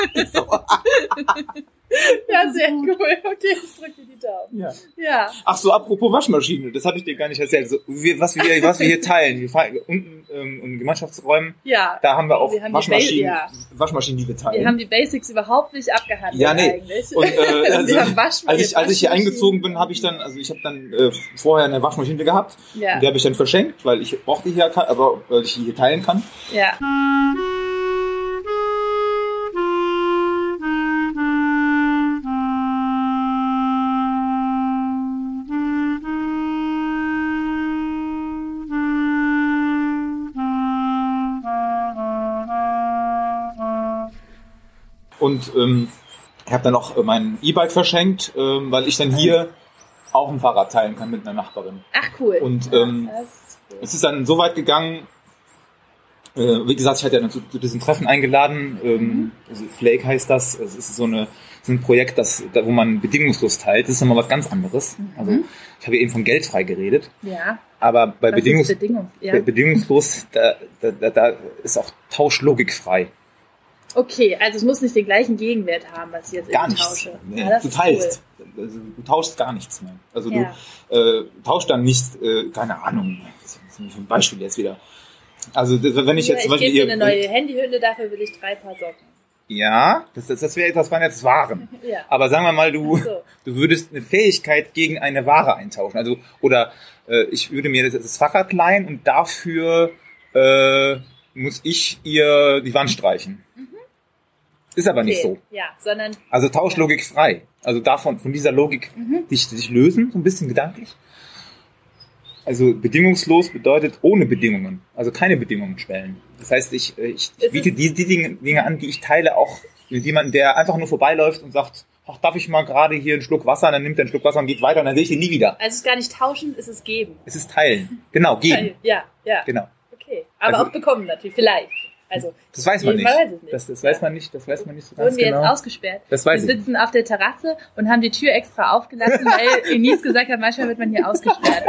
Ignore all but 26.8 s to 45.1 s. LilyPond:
\new Staff \with { instrumentName = "clarinet" } { \time 4/4 \tempo 4 = 111 cis'4 fis'2 gis'4~ | gis'4 f'2 dis'4 | d'2 c'2~ | c'1 |
d'4 dis'2.~ | dis'2 d'2~ | d'4 c'2 ais4 | a4 ais2 a4 | }